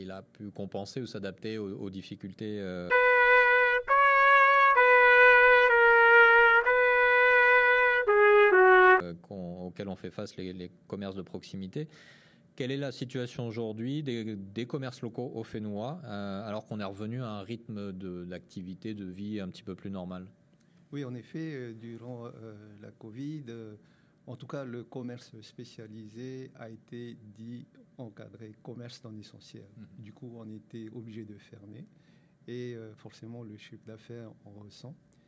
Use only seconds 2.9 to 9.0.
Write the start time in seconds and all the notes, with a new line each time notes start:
2.90 B4
3.88 C#5
4.75 B4
5.69 A#4
6.65 B4
8.06 G#4
8.52 F#4